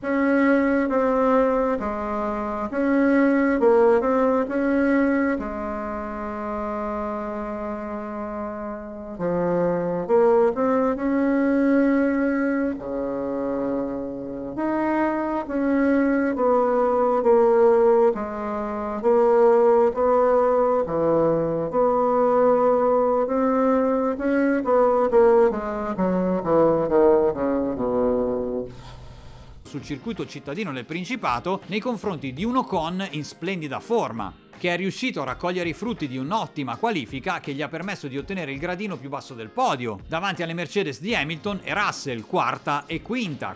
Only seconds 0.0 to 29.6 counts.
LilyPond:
\new Staff \with { instrumentName = "bassoon" } { \time 4/4 \tempo 4 = 67 cis'4 c'4 gis4 cis'4 | ais8 c'8 cis'4 gis2~ | gis2~ gis16 f4 ais8 c'16~ | c'16 cis'2 cis4.~ cis16~ |
cis16 dis'4 cis'4 b4 ais8.~ | ais16 gis4 ais4 b4 e8.~ | e16 b4.~ b16 c'4 cis'8 b8 | ais8 gis8 fis8 e8 dis8 cis8 b,4 | }